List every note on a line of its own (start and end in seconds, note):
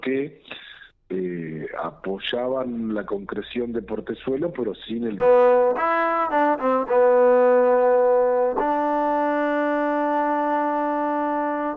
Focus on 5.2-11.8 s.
5.20 5.75 B3
5.77 6.30 E4
6.30 6.58 D4
6.58 6.86 C4
6.88 8.56 B3
8.58 11.77 D4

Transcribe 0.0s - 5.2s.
que eh, apoyaban la concreción de Portezuelo, pero sin el